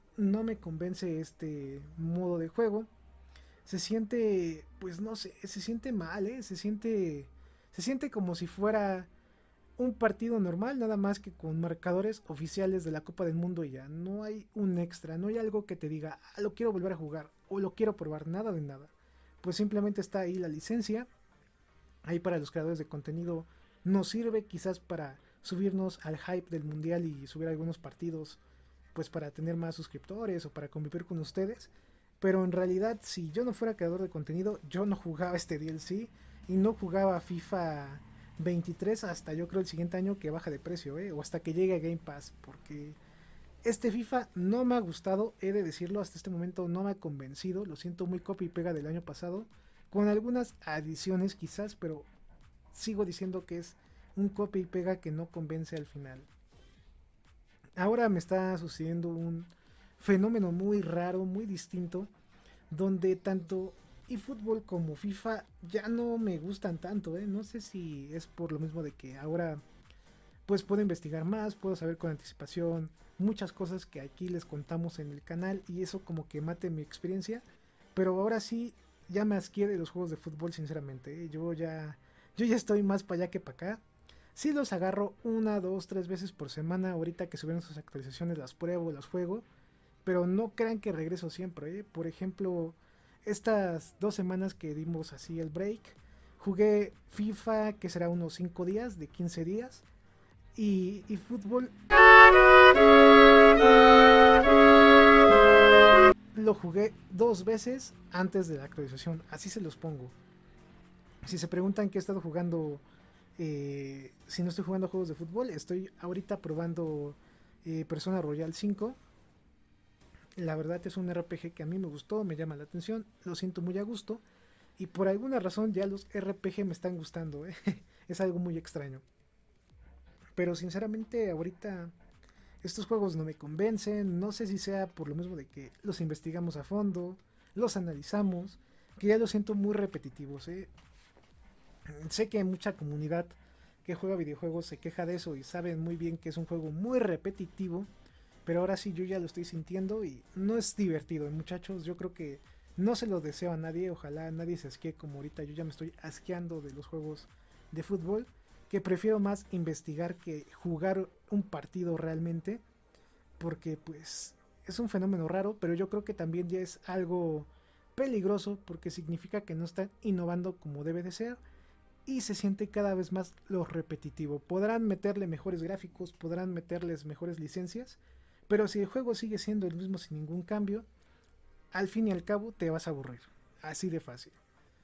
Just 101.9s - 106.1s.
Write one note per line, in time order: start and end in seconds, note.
101.90 102.73 F#4
101.90 102.75 F#4
101.90 102.32 A4
101.90 102.31 C#5
102.31 102.74 B4
102.31 102.73 D#5
102.73 103.58 C#4
102.73 103.57 G#4
102.73 103.55 C#5
102.73 103.58 E5
103.55 104.44 C4
103.55 104.41 A4
103.55 104.40 D#5
103.55 104.43 F#5
104.42 105.28 C#4
104.42 105.92 G#4
104.42 105.26 C#5
104.42 105.69 E5
105.28 106.12 G#3
105.28 106.12 C5
105.69 106.12 D#5
105.92 106.12 F#4